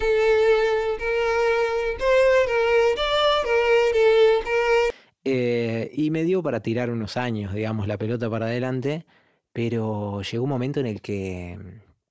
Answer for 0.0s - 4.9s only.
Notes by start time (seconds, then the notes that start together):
0.00 A4
0.98 A#4
1.99 C5
2.46 A#4
2.96 D5
3.44 A#4
3.92 A4
4.45 A#4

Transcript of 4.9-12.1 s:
Eh, y me dio para tirar unos años, digamos, la pelota para adelante, pero llegó un momento en el que